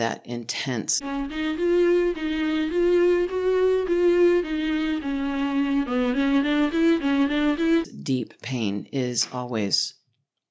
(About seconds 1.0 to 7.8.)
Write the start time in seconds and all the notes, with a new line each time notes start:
1.01 C#4
1.29 D#4
1.57 F4
2.15 D#4
2.70 F4
3.29 F#4
3.87 F4
4.43 D#4
5.01 C#4
5.86 B3
6.14 C#4
6.42 D4
6.72 E4
7.00 C#4
7.28 D4
7.57 E4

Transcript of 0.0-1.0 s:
that intense,